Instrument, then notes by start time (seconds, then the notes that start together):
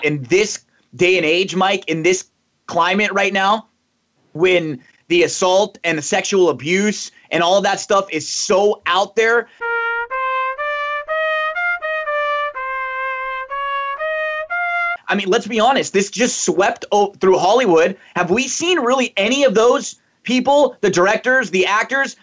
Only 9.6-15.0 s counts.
trumpet
9.60 A#4
10.10 C5
10.57 D5
11.07 D#5
11.54 F5
11.81 D#5
12.05 D5
12.54 C5
13.48 C#5
13.97 D#5
14.49 F5